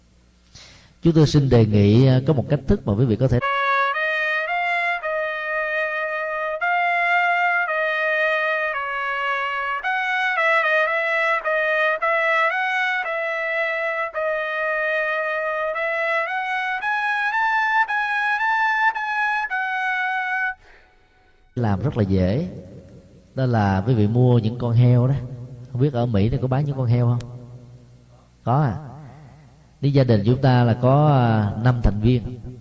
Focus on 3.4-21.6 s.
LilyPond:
\new Staff \with { instrumentName = "trumpet" } { \time 4/4 \tempo 4 = 112 cis''4 dis''4 f''4 dis''4~ | dis''2 f''2 | dis''2 cis''2 | fis''4 e''8 dis''8 e''4 dis''4 |
e''4 fis''4 e''2 | dis''2. e''4 | fis''4 gis''4 a''4 gis''4 | a''4 gis''4 fis''2 | }